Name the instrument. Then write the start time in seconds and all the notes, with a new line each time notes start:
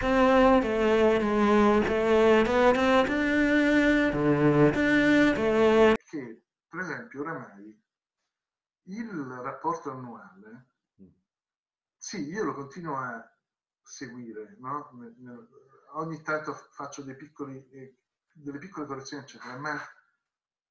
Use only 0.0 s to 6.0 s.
cello
0.01 C4
0.62 A3
1.21 G#3
1.88 A3
2.46 B3
2.75 C4
3.07 D4
4.12 D3
4.74 D4
5.36 A3